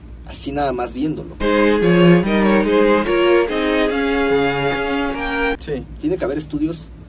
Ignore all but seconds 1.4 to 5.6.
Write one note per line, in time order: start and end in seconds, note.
1.40 1.81 G#3
1.40 1.81 D#4
1.40 2.24 G#4
1.40 1.79 C5
1.81 2.22 F3
1.81 2.23 F4
1.81 2.24 C#5
2.22 2.64 G3
2.22 3.04 D#4
2.22 2.65 A#4
2.22 2.43 D#5
2.43 2.64 C#5
2.64 3.05 G#3
2.64 3.06 G#4
2.64 3.05 C5
3.04 3.49 A#3
3.04 3.46 F4
3.04 3.47 A#4
3.04 3.46 C#5
3.47 3.90 C4
3.47 3.90 D#4
3.47 5.13 G#4
3.47 3.90 D#5
3.90 4.30 C#4
3.90 5.55 C#4
3.90 5.15 F5
4.30 4.72 C#3
4.73 5.13 C#4
5.13 5.55 A#3
5.13 5.54 A#4
5.13 5.55 G5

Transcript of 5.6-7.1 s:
Sí. Tiene que haber estudios